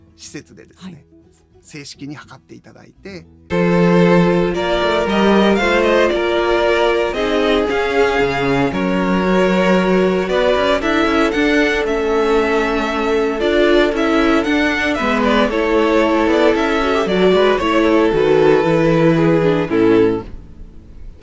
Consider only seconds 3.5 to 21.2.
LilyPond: <<
  \new Staff \with { instrumentName = "violin" } { \time 4/4 \tempo 4 = 115 c''2 d''4 dis''4 | f''8 dis''8 d''2 dis''4 | f''2 cis''2~ | cis''4 d''4 e''4 fis''4 |
e''2. d''4 | e''4 fis''4 e''8 d''8 cis''4~ | cis''8 d''8 e''4 d''4 cis''4 | b'2. a'4 | }
  \new Staff \with { instrumentName = "violin" } { \time 4/4 a'2 ais'2 | c''4 ais'2 gis'4~ | gis'2 ais'2~ | ais'4 b'4 a'2~ |
a'1~ | a'2 b'4 a'4~ | a'2~ a'8 b'8 cis''8 a'8~ | a'2 gis'4 e'4 | }
  \new Staff \with { instrumentName = "viola" } { \time 4/4 f'2. g'4 | f'2. dis'4 | cis'2. fis'4~ | fis'2 e'4 d'4 |
cis'2. f'4 | e'4 d'4 b4 e'4~ | e'4. fis'16 g'16 fis'4 e'4 | fis'4 e'4. d'8 cis'4 | }
  \new Staff \with { instrumentName = "cello" } { \time 4/4 f2 ais8 a8 g4 | a4 ais2 c'4 | cis'4 cis4 fis2~ | fis4 b8 cis'8 d'8 cis'8 d'4 |
a2. d'4 | cis'4 d'4 gis4 a4~ | a8 b8 cis'4 fis8 gis8 a4 | dis4 e2 a,4 | }
>>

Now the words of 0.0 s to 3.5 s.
施設でですね、はい。正式に測っていただいて